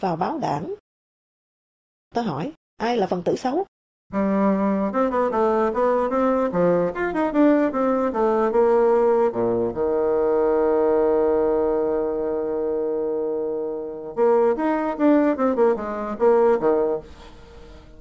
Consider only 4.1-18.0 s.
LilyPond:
\new Staff \with { instrumentName = "bassoon" } { \time 4/4 \tempo 4 = 149 g2 c'8 b8 a4 | b4 c'4 f4 f'8 dis'8 | d'4 c'4 a4 ais4~ | ais4 ais,4 dis2~ |
dis1~ | dis1~ | dis4 ais4 dis'4 d'4 | c'8 ais8 gis4 ais4 dis4 | }